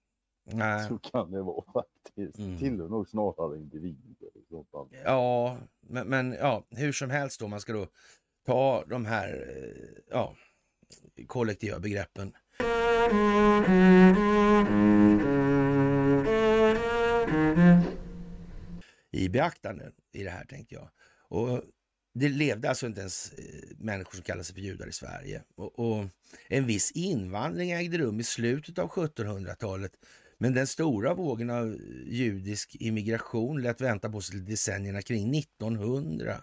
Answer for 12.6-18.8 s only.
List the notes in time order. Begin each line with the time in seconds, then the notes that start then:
12.60 A#3
13.10 G#3
13.66 F#3
14.14 G#3
14.67 G#2
15.21 C#3
16.25 A3
16.75 A#3
17.30 D#3
17.55 F3